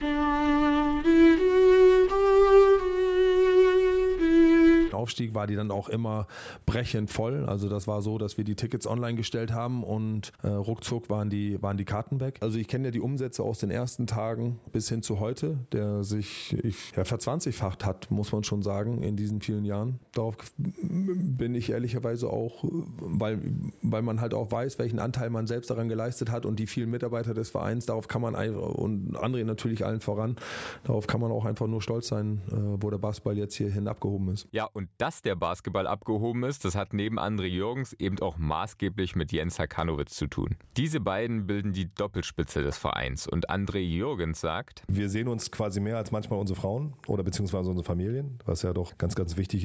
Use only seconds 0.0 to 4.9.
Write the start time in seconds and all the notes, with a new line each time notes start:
0.01 D4
1.04 E4
1.37 F#4
2.09 G4
2.78 F#4
4.18 E4